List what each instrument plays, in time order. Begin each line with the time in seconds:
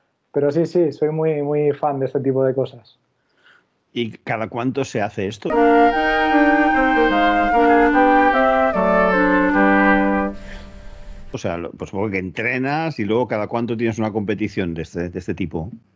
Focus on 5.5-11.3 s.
5.50 bassoon A#3, clarinet D4, oboe A#4, flute F5
5.91 clarinet D#4, bassoon D#4, flute G5
6.30 bassoon D4
6.73 bassoon C4, oboe C5
6.94 bassoon A#3
7.09 bassoon G#3, flute F5
7.52 bassoon A#3, clarinet D4, oboe A#4
7.68 oboe G#4
7.91 bassoon B3, oboe G4, flute G5
8.31 bassoon C4, clarinet C4, flute E5
8.72 bassoon F#3, clarinet A3, oboe A4, flute D5
9.11 clarinet D4, flute C5
9.53 bassoon G3, oboe G4, flute B4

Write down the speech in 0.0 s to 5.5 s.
Pero sí, sí, soy muy, muy fan de este tipo de cosas. ¿Y cada cuánto se hace esto?